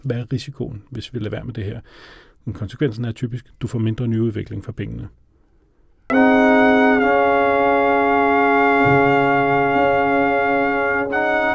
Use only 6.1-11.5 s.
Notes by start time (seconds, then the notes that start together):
6.10 C4 D#4 G#4 F#5
6.99 C#4 F5
8.85 C#3
9.74 C#4
11.11 D#4 F#5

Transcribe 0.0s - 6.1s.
Hvad er risikoen, hvis vi lader være med det her? Men konsekvensen er typisk, at du får mindre nyudvikling for pengene.